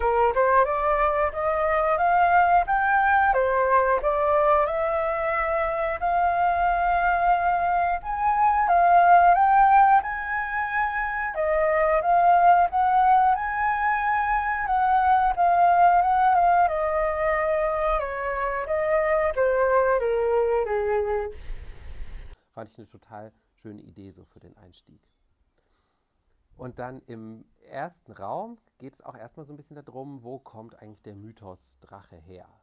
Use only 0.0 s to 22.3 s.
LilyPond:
\new Staff \with { instrumentName = "flute" } { \time 4/4 \tempo 4 = 90 ais'8 c''8 d''4 dis''4 f''4 | g''4 c''4 d''4 e''4~ | e''4 f''2. | gis''4 f''4 g''4 gis''4~ |
gis''4 dis''4 f''4 fis''4 | gis''2 fis''4 f''4 | fis''8 f''8 dis''2 cis''4 | dis''4 c''4 ais'4 gis'4 | }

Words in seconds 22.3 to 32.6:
Fand ich eine total schöne Idee so für den Einstieg. Und dann im ersten Raum geht es auch erstmal so ein bisschen darum, wo kommt eigentlich der Mythos Drache her.